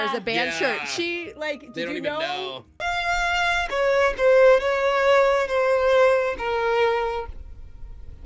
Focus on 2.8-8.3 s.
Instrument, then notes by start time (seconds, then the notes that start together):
violin
2.80 F5
3.70 C#5
4.17 C5
4.60 C#5
5.47 C5
6.38 A#4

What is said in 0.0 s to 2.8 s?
wears a band Yeah. shirt. She like, did They don't you even know, know.